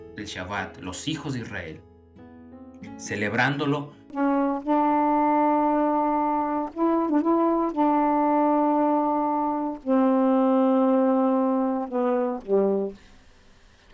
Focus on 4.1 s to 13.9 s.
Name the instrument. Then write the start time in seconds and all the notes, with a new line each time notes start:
saxophone
4.10 C#4
4.62 D4
6.73 E4
7.09 D4
7.21 E4
7.71 D4
9.83 C4
11.88 B3
12.41 G3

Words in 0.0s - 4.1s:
el Shabbat los hijos de Israel, celebrándolo